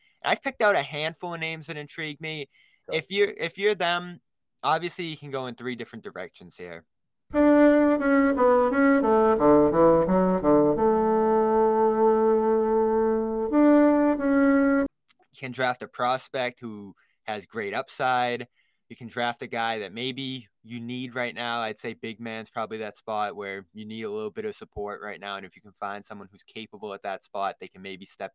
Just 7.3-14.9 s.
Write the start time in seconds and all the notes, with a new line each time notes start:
7.33 D4
7.99 C#4
8.36 B3
8.70 C#4
9.02 A3
9.38 D3
9.71 E3
10.06 F#3
10.41 D3
10.75 A3
13.49 D4
14.17 C#4